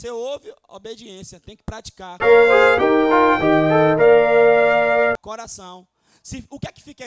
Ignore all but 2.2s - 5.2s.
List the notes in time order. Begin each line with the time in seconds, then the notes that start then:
2.20 A#3 A#4 C#5 F5
2.47 G#4 C5
2.78 D#4 G4 A#4 G5
3.10 F4
3.39 D#3 G4 D#5
3.69 A4
3.96 A#3 A#4 D5 F5